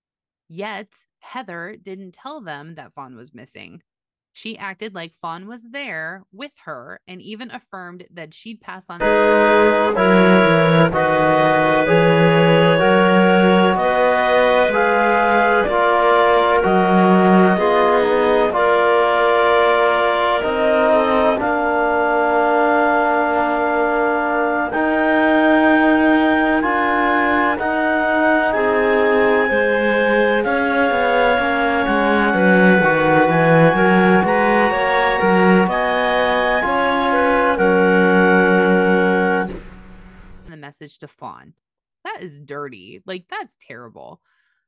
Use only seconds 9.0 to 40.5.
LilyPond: <<
  \new Staff \with { instrumentName = "clarinet" } { \time 4/4 \tempo 4 = 63 b'4 cis''4 dis''4 cis''4~ | cis''4 dis''4 f''4 d''4 | dis''2 d''2 | dis''4 f''2.~ |
f''8 g''2 gis''4 fis''8~ | fis''8 gis''2 f''4. | fis''4. gis''4 ais''4. | gis''2 fis''2 | }
  \new Staff \with { instrumentName = "clarinet" } { \time 4/4 gis'4 ais'4 b'2 | ais'4 b'2 ais'4~ | ais'4 gis'4 ais'2~ | ais'8 a'8 ais'2.~ |
ais'1~ | ais'8 gis'4 c''4 cis''4.~ | cis''8 b'4. ais'8 b'8 cis''8 ais'8 | dis''4 cis''8 b'8 ais'2 | }
  \new Staff \with { instrumentName = "trombone" } { \time 4/4 dis'4 e'4 fis'4 gis'4 | fis'2 gis'4 f'4 | fis'4 f'8 dis'8 f'2 | dis'4 d'2.~ |
d'8 dis'2 f'4 dis'8~ | dis'4. gis'2 cis'8~ | cis'4 fis'2.~ | fis'4 f'4 cis'2 | }
  \new Staff \with { instrumentName = "cello" } { \time 4/4 gis4 fis8 e8 dis4 e4 | fis4 b4 gis4 ais4 | fis4 b4 ais2 | c'4 ais2.~ |
ais8 dis'2 d'4 dis'8~ | dis'8 c'4 gis4 cis'8 b8 ais8 | gis8 fis8 dis8 e8 fis8 gis8 ais8 fis8 | b4 cis'4 fis2 | }
>>